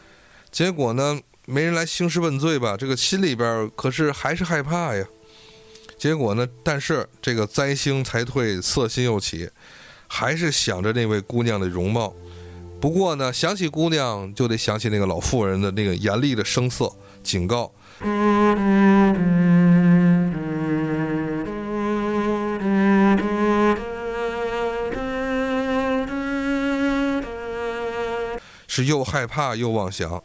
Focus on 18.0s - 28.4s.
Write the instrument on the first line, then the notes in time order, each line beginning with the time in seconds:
cello
18.03 G#3
18.56 G3
19.16 F3
20.31 D#3
21.45 G#3
22.59 G3
23.20 G#3
23.76 A#3
24.94 C4
26.08 C#4
27.23 A#3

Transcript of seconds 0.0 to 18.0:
结果呢，没人来兴师问罪吧，这个心里边可是还是害怕呀。结果呢，但是这个灾星才退，色心又起，还是想着那位姑娘的容貌。不过呢，想起姑娘，就得想起那个老妇人的那个严厉的声色警告，